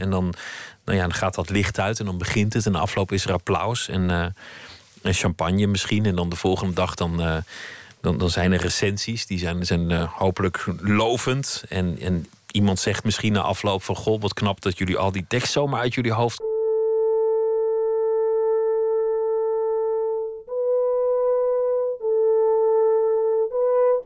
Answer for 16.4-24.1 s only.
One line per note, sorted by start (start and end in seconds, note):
16.40 20.47 A4
20.47 22.00 B4
22.00 23.50 A4
23.50 24.01 B4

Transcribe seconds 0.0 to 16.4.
En dan, nou ja, dan gaat dat licht uit en dan begint het. En afloop is er applaus en, uh, en champagne misschien. En dan de volgende dag dan, uh, dan, dan zijn er recensies. Die zijn, zijn hopelijk lovend. En, en iemand zegt misschien na afloop van... Goh, wat knap dat jullie al die tekst zomaar uit jullie hoofd